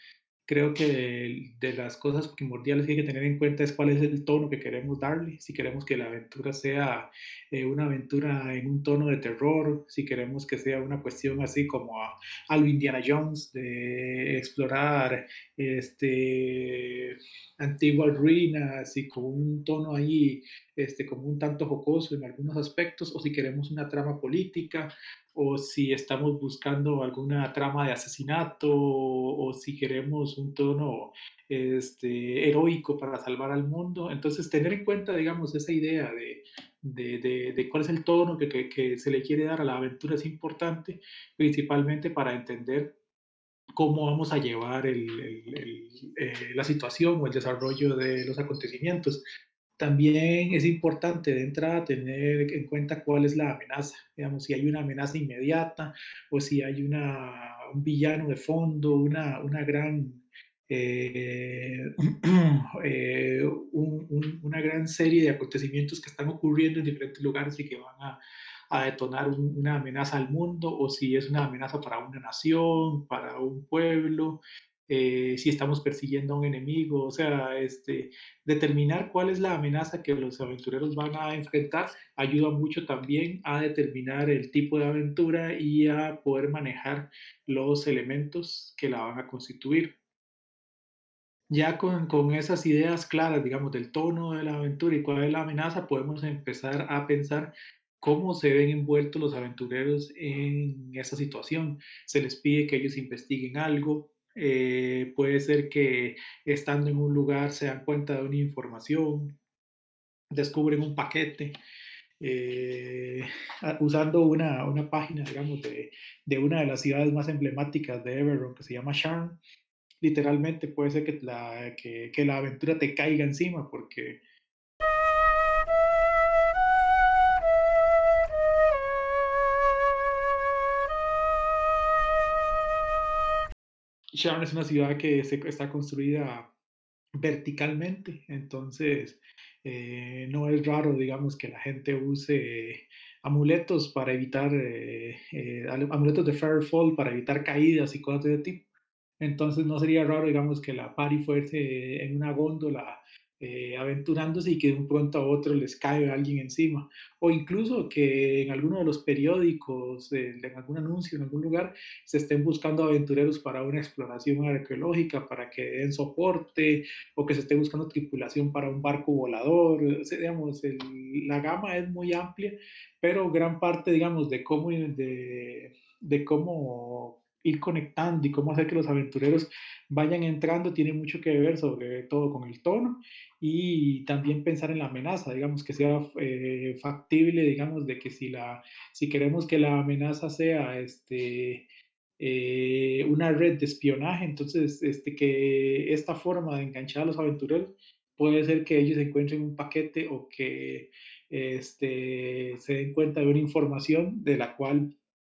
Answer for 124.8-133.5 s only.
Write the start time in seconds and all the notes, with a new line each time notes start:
124.80 D#5
125.66 E5
126.53 F#5
127.40 E5
128.29 D#5
128.71 C#5
130.87 D#5